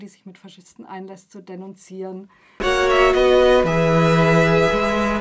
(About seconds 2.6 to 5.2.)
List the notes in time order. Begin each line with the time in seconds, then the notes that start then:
2.60 A#3 F#4 C#5 F#5
2.89 E5
3.13 B3 B4 D#5
3.63 E3 G#4 E5
4.72 G#3